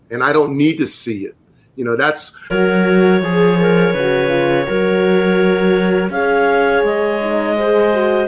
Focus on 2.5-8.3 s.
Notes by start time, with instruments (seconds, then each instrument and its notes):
2.50 cello F#3, horn F#4, clarinet A#4 C#5
3.22 cello F3, clarinet G#4, horn G#4
3.59 clarinet A#4
3.93 cello C#3, horn F#4, clarinet B4
4.28 horn F4
4.67 cello F#3, horn F#4, clarinet A#4
6.09 cello C#4, horn G#4, clarinet C#5 F5
6.82 cello G#3, clarinet D#5
7.21 horn D#4
7.56 horn G#4, clarinet C5
7.93 horn F#4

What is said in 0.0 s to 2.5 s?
and I don't need to see it. You know, that's